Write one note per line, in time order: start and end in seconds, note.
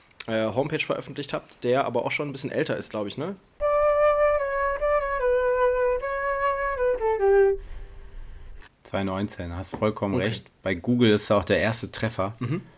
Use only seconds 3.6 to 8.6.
3.60 4.38 D5
4.38 4.78 C#5
4.80 5.00 D5
5.00 5.19 C#5
5.19 5.99 B4
6.00 6.77 C#5
6.77 6.97 B4
6.99 7.19 A4
7.19 7.59 G4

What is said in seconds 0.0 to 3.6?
äh, Homepage veröffentlicht habt, der aber auch schon ein bisschen älter ist, glaube ich, ne?